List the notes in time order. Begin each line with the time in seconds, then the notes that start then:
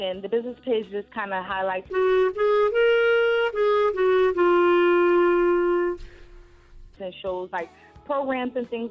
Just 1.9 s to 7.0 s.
1.90 F#4
2.35 G#4
2.71 A#4
3.53 G#4
3.93 F#4
4.34 F4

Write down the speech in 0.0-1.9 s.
and the business page just kind of highlights